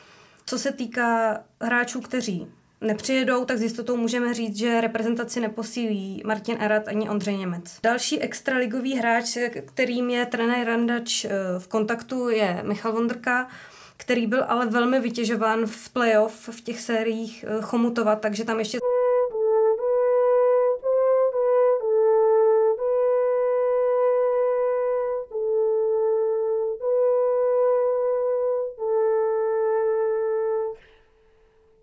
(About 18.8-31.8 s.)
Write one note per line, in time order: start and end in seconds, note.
18.80 19.30 B4
19.30 19.78 A4
19.78 20.78 B4
20.82 21.32 C5
21.32 21.80 B4
21.80 22.78 A4
22.78 25.28 B4
25.30 26.80 A4
26.80 28.77 B4
28.77 30.77 A4